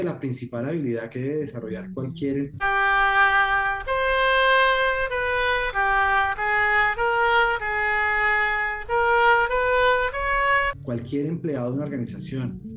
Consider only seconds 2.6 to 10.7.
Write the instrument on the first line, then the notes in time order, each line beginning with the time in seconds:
oboe
2.60 G4
3.86 C5
5.10 B4
5.72 G4
6.37 G#4
6.96 A#4
7.60 G#4
8.88 A#4
9.49 B4
10.12 C#5